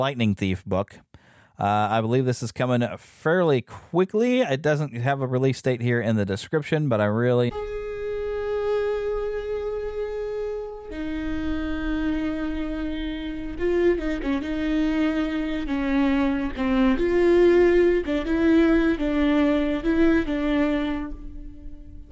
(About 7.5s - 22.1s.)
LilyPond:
\new Staff \with { instrumentName = "viola" } { \time 4/4 \tempo 4 = 141 gis'1~ | gis'1 | dis'1~ | dis'2~ dis'16 f'4 dis'8 cis'16~ |
cis'16 dis'2. cis'8.~ | cis'4~ cis'16 c'4 f'4.~ f'16~ | f'8. d'8 e'4.~ e'16 d'4~ | d'4 e'4 d'2 | }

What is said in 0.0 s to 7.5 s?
Lightning Thief book. Uh, I believe this is coming fairly quickly. It doesn't have a release date here in the description, but I really